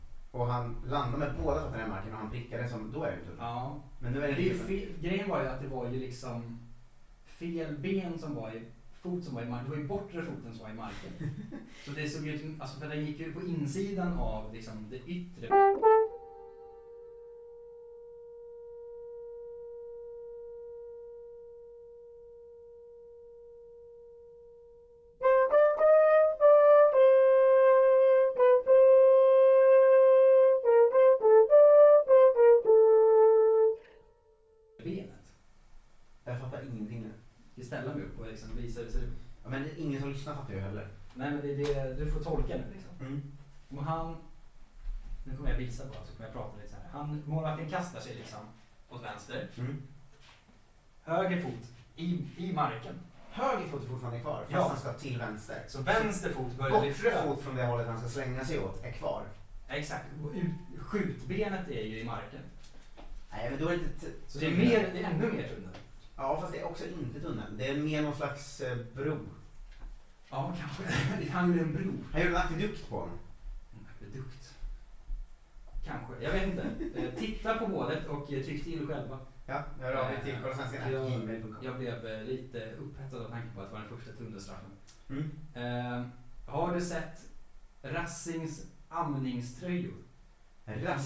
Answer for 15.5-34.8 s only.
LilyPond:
\new Staff \with { instrumentName = "horn" } { \time 4/4 \tempo 4 = 105 g'8 a'8 ais'2.~ | ais'1~ | ais'1~ | ais'1~ |
ais'4 c''8 d''8 dis''4 d''4 | c''2~ c''8 b'8 c''4~ | c''2~ c''8 ais'8 c''8 a'8 | d''4 c''8 ais'8 a'2 | }